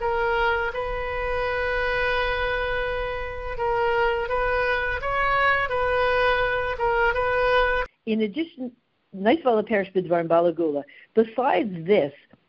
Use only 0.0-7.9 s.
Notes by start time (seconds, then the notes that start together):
0.00 A#4
0.73 B4
3.57 A#4
4.28 B4
5.01 C#5
5.69 B4
6.78 A#4
7.14 B4